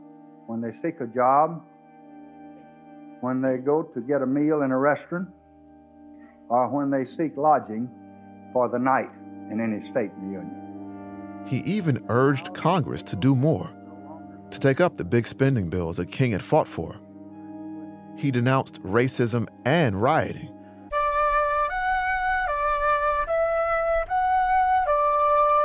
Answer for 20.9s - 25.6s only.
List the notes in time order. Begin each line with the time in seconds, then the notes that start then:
20.91 D5
21.69 F#5
22.47 D5
23.26 E5
24.08 F#5
24.86 D5